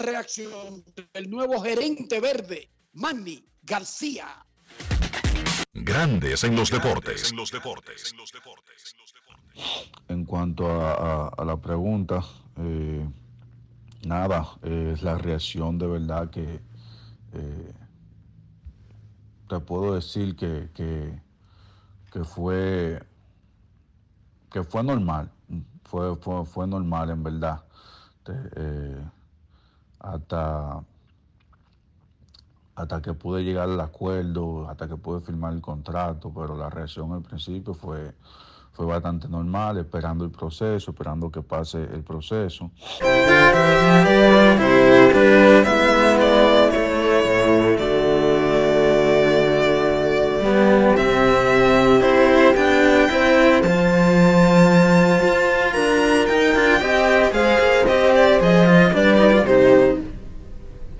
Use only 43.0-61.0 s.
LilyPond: <<
  \new Staff \with { instrumentName = "violin" } { \time 4/4 \tempo 4 = 113 g''4 e''4 d''4 c''4 | b'4 e''4 d''4 cis''4~ | cis''4 d''2.~ | d''2. e''4~ |
e''4 c''4 g''2 | a''1 | ais''4 g''2 f''4 | dis''8 d''8 dis''4 d''4 c''4 | }
  \new Staff \with { instrumentName = "horn" } { \time 4/4 c''2 b'4 g'4~ | g'4 e'2.~ | e'4 fis'2.~ | fis'2 g'2~ |
g'2. c''4~ | c''1 | ais'2 dis''4 c''4~ | c''2 b'4 g'4 | }
  \new Staff \with { instrumentName = "cello" } { \time 4/4 e'8 f'8 g'4. f'8 e'4 | d'4 b2 a4~ | a1~ | a2 b4 c'4~ |
c'4 e'4 d'4 e'4 | f'1~ | f'4 dis'8 f'8 g'4 gis'4 | g'4 gis'8 f'8 d'8 dis'16 f'16 dis'4 | }
  \new Staff \with { instrumentName = "cello" } { \time 4/4 c8 d8 e8 f8 g4 c4 | g4 gis2 a4 | a,4 d2.~ | d2 g4 c4~ |
c4 c'4 b4 c'4 | f2. f'4 | d'4 dis'8 d'8 c'4 gis8 ais8 | c'4 f4 g4 c4 | }
>>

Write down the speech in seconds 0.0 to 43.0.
reacción del nuevo gerente verde, Manny García. Grandes en los deportes. En cuanto a, a- a la pregunta, eh, nada, eh, es la reacción de verdad que eh, te puedo decir que, que, fue que fue normal, fue, fue, fue normal en verdad. Eh, hasta hasta que pude llegar al acuerdo, hasta que pude firmar el contrato, pero la reacción al principio fue, fue bastante normal, esperando el proceso, esperando que pase el proceso.